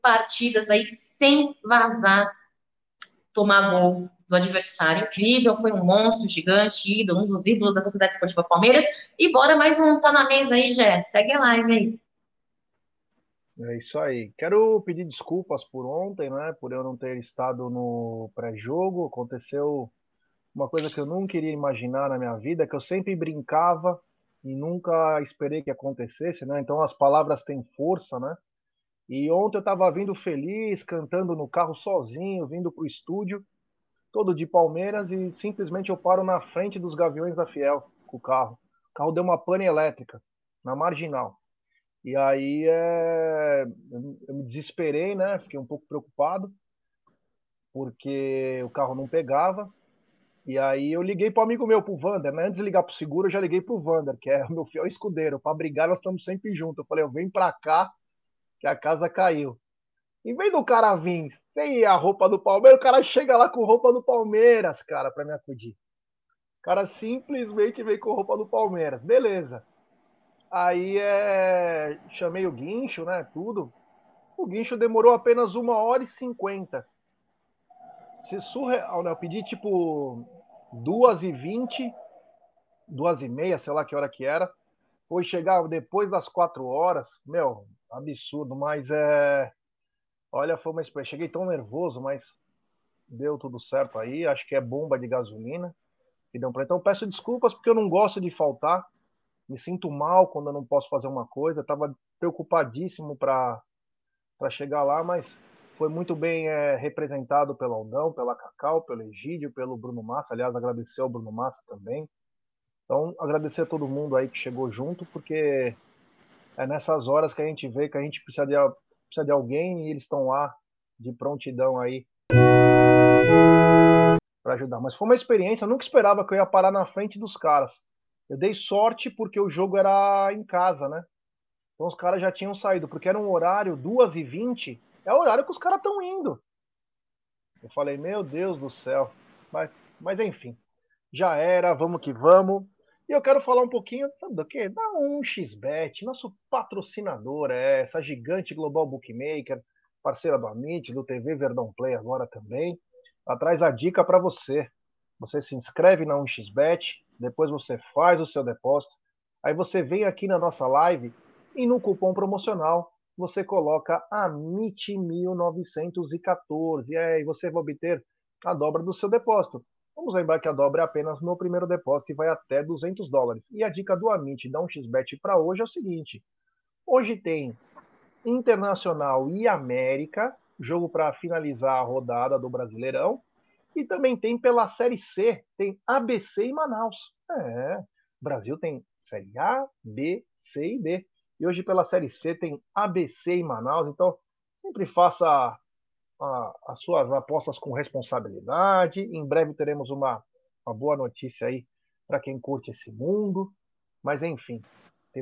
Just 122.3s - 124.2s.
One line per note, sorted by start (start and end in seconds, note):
122.30 123.25 B2
122.30 123.25 D#4
122.30 123.25 F#4
122.30 124.18 B4
123.25 124.18 E3
123.25 124.18 E4
123.25 124.18 G#4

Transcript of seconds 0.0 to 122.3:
partidas aí sem vazar, tomar gol do adversário. Incrível, foi um monstro gigante, ídolo, um dos ídolos da Sociedade Esportiva Palmeiras. E bora mais um tá na mesa aí, Jé. Segue a live aí. É isso aí. Quero pedir desculpas por ontem, né? Por eu não ter estado no pré-jogo. Aconteceu uma coisa que eu nunca iria imaginar na minha vida, que eu sempre brincava e nunca esperei que acontecesse, né? Então as palavras têm força, né? E ontem eu estava vindo feliz, cantando no carro sozinho, vindo para o estúdio, todo de Palmeiras, e simplesmente eu paro na frente dos Gaviões da Fiel com o carro. O carro deu uma pane elétrica na marginal. E aí é, eu me desesperei, né? Fiquei um pouco preocupado, porque o carro não pegava. E aí eu liguei para amigo meu, para o Vander, né? Antes de ligar para o seguro, eu já liguei para o Vander, que é o meu fiel escudeiro. Para brigar, nós estamos sempre juntos. Eu falei, eu venho para cá, que a casa caiu. Em vez do cara vir sem a roupa do Palmeiras, o cara chega lá com roupa do Palmeiras, cara, para me acudir. O cara simplesmente veio com roupa do Palmeiras. Beleza. Aí é, chamei o guincho, né? Tudo. O guincho demorou apenas uma hora e cinquenta. Se surreal, né? Eu pedi tipo duas e vinte, duas e meia, sei lá que hora que era. Foi chegar depois das quatro horas. Meu, absurdo, mas é. Olha, foi uma experiência. Cheguei tão nervoso, mas deu tudo certo aí. Acho que é bomba de gasolina. Então peço desculpas porque eu não gosto de faltar me sinto mal quando eu não posso fazer uma coisa. Estava preocupadíssimo para chegar lá, mas foi muito bem é, representado pelo Aldão, pela Cacau, pelo Egídio, pelo Bruno Massa. Aliás, agradecer ao Bruno Massa também. Então, agradecer a todo mundo aí que chegou junto, porque é nessas horas que a gente vê que a gente precisa de, precisa de alguém e eles estão lá de prontidão aí